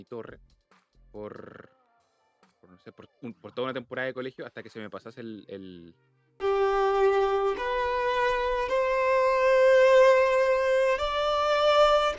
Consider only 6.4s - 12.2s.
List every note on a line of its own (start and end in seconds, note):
6.40 7.55 G4
7.57 8.68 B4
8.68 10.98 C5
10.98 12.13 D5